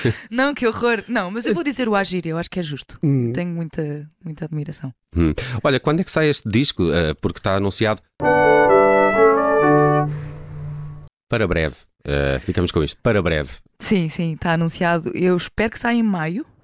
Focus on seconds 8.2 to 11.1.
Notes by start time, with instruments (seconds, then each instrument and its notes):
8.20 tuba B3, trombone D4, horn B4, trumpet F#5
8.42 tuba A3
8.67 tuba G3, trumpet E5
9.14 tuba A3, trombone C#4, horn A4
9.36 trumpet D5
9.60 tuba D3, trombone F#4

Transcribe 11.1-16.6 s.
para breve. Eh, ficamos com isto, para breve. Sim, sim, está anunciado. Eu espero que saia em maio